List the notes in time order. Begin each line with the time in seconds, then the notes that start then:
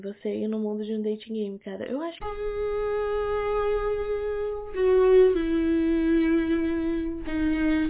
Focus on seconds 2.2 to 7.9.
2.21 G#4
4.74 F#4
5.34 E4
7.26 D#4